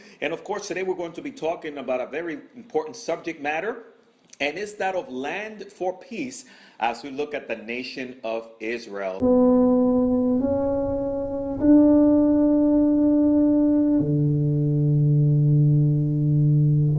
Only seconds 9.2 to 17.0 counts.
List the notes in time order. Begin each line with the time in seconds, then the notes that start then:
9.20 B3
10.39 C#4
11.59 D4
13.99 D3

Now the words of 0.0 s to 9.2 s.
And of course, today we're going to be talking about a very important subject matter and it's that of land for peace as we look at the nation of Israel.